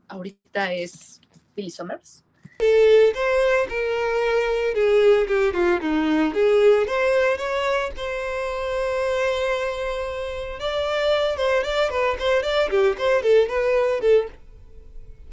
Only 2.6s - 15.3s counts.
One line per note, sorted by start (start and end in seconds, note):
2.60 3.13 A4
3.14 3.67 C5
3.69 4.74 A#4
4.74 5.27 G#4
5.27 5.53 G4
5.53 5.80 F4
5.81 6.34 D#4
6.34 6.87 G#4
6.87 7.37 C5
7.37 7.90 C#5
7.97 10.59 C5
10.59 11.37 D5
11.37 11.63 C5
11.63 11.90 D5
11.90 12.16 B4
12.19 12.43 C5
12.43 12.69 D5
12.70 12.96 G4
12.98 13.22 C5
13.22 13.48 A4
13.48 14.00 B4
14.00 14.27 A4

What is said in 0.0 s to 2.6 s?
Ahorita es Billy Summers.